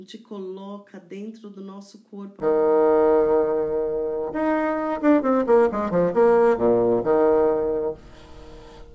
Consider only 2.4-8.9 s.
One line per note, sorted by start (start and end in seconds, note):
2.40 4.32 D#3
4.33 5.00 D#4
5.01 5.22 D4
5.22 5.44 C4
5.46 5.69 A#3
5.71 5.90 G#3
5.90 6.12 F3
6.13 6.57 A#3
6.57 7.02 A#2
7.03 7.93 D#3